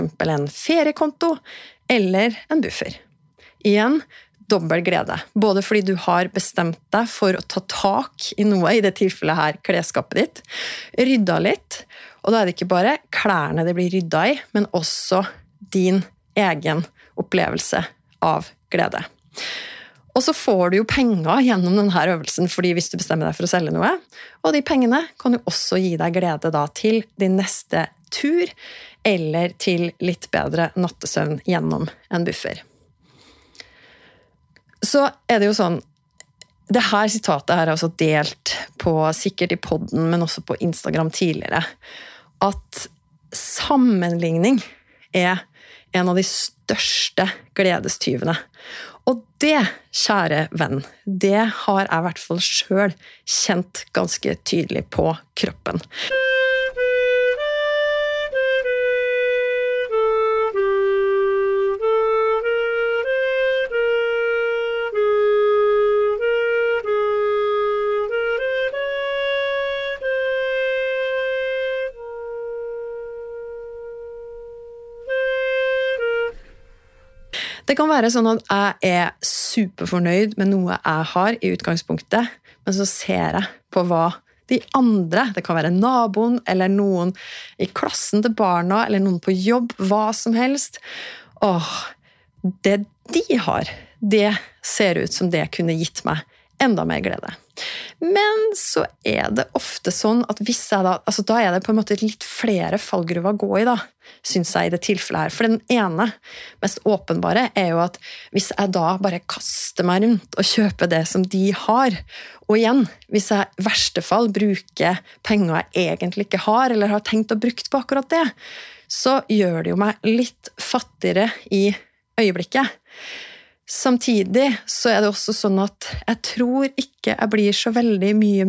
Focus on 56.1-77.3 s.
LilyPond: \new Staff \with { instrumentName = "clarinet" } { \time 4/4 \tempo 4 = 95 c''4 b'4 d''4. c''8 | b'2 a'4 g'4~ | g'4 a'4 ais'4 c''4 | ais'2 gis'2 |
ais'4 gis'2 ais'8 c''8 | cis''2 c''2~ | c''4 ais'2.~ | ais'2 c''4. ais'8 | }